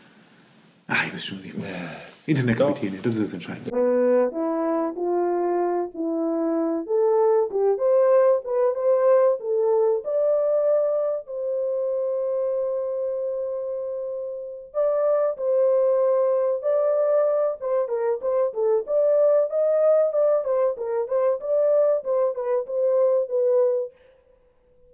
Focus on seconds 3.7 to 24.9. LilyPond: \new Staff \with { instrumentName = "horn" } { \time 4/4 \tempo 4 = 95 b4 e'4 f'4. e'8~ | e'4 a'4 g'8 c''4 b'8 | c''4 a'4 d''2 | c''1~ |
c''4. d''4 c''4.~ | c''8 d''4. c''8 ais'8 c''8 a'8 | d''4 dis''4 d''8 c''8 ais'8 c''8 | d''4 c''8 b'8 c''4 b'4 | }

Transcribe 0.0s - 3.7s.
Ah, ich weiß schon, was ich meine. Internetkapitäne, das ist das Entscheidende.